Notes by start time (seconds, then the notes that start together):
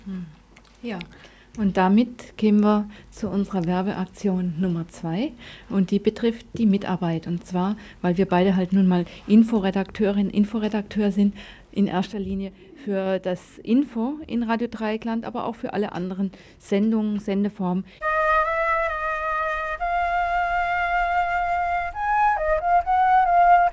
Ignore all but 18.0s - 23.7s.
18.01 D#5
18.45 E5
18.88 D#5
19.79 F5
21.93 G#5
22.37 D#5
22.60 F5
22.84 F#5
23.25 F5